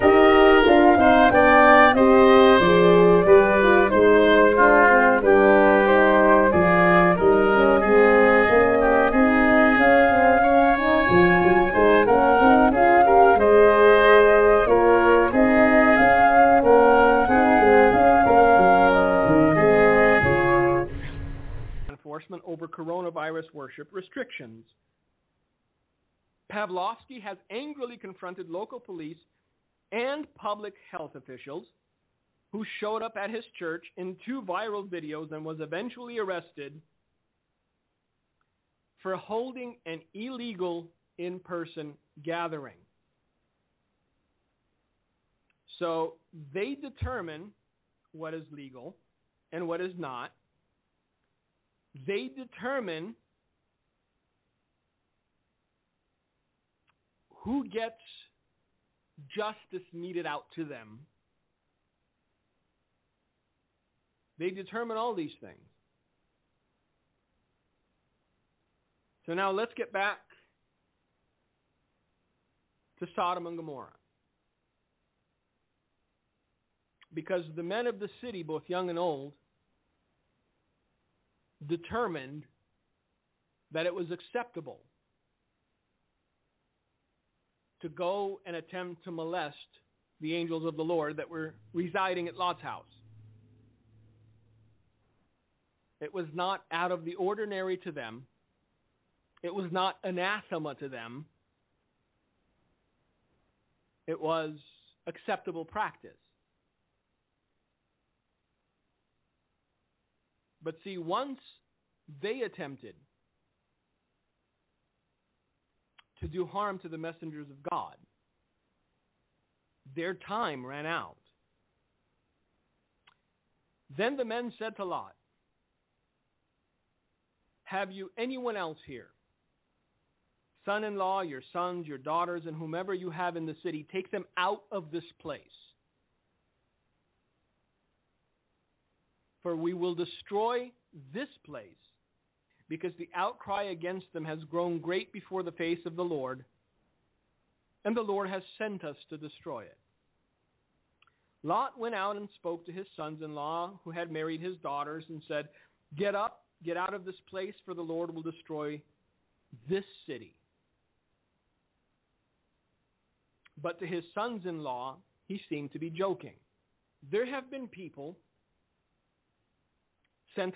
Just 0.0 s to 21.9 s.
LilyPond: <<
  \new Staff \with { instrumentName = "flute" } { \time 4/4 \tempo 4 = 92 dis''4 f''4 g''4 dis''4 | d''2 c''2 | b'4 c''4 d''4 dis''4~ | dis''2. f''4~ |
f''8 gis''2 fis''4 f''8~ | f''8 dis''2 cis''4 dis''8~ | dis''8 f''4 fis''2 f''8~ | f''4 dis''2 cis''4 | }
  \new Staff \with { instrumentName = "oboe" } { \time 4/4 ais'4. c''8 d''4 c''4~ | c''4 b'4 c''4 f'4 | g'2 gis'4 ais'4 | gis'4. g'8 gis'2 |
cis''2 c''8 ais'4 gis'8 | ais'8 c''2 ais'4 gis'8~ | gis'4. ais'4 gis'4. | ais'2 gis'2 | }
  \new Staff \with { instrumentName = "horn" } { \time 4/4 g'4 f'8 dis'8 d'4 g'4 | gis'4 g'8 f'8 dis'4 d'8 c'8 | d'4 dis'4 f'4 dis'8 cis'8 | c'4 cis'4 dis'4 cis'8 c'8 |
cis'8 dis'8 f'4 dis'8 cis'8 dis'8 f'8 | g'8 gis'2 f'4 dis'8~ | dis'8 cis'2 dis'8 c'8 cis'8~ | cis'2 c'4 f'4 | }
  \new Staff \with { instrumentName = "tuba" } { \time 4/4 dis'4 d'8 c'8 b4 c'4 | f4 g4 gis2 | g2 f4 g4 | gis4 ais4 c'4 cis'4~ |
cis'4 f8 fis8 gis8 ais8 c'8 cis'8~ | cis'8 gis2 ais4 c'8~ | c'8 cis'4 ais4 c'8 gis8 cis'8 | ais8 fis4 dis8 gis4 cis4 | }
>>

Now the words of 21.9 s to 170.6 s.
enforcement over coronavirus worship restrictions. Pavlovsky has angrily confronted local police and public health officials who showed up at his church in two viral videos and was eventually arrested for holding an illegal in-person gathering. So they determine what is legal and what is not. They determine who gets justice meted out to them. They determine all these things. So now let's get back to Sodom and Gomorrah. Because the men of the city, both young and old, determined that it was acceptable to go and attempt to molest the angels of the Lord that were residing at Lot's house. It was not out of the ordinary to them. It was not anathema to them. It was acceptable practice. But see, once they attempted to do harm to the messengers of God, their time ran out. Then the men said to Lot, have you anyone else here? Son-in-law, your sons, your daughters, and whomever you have in the city, take them out of this place. For we will destroy this place because the outcry against them has grown great before the face of the Lord, and the Lord has sent us to destroy it. Lot went out and spoke to his sons-in-law who had married his daughters and said, Get up, get out of this place, for the Lord will destroy this city. But to his sons-in-law, he seemed to be joking. There have been people sent